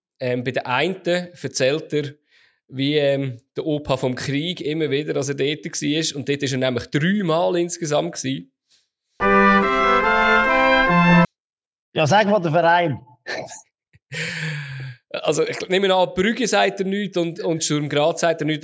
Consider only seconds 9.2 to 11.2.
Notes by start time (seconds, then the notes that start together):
9.20 G3 G4 B4 D5
9.61 C4 C5 E5
9.83 B3
10.01 A3 A4 F5
10.45 C4 E4 G5
10.86 F3 F4 A5
11.10 E4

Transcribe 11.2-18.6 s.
Ja, sag mal der Verein. Also, ich nehme an, Brügge sagt er nichts und, und Sturm Graz sagt er nichts,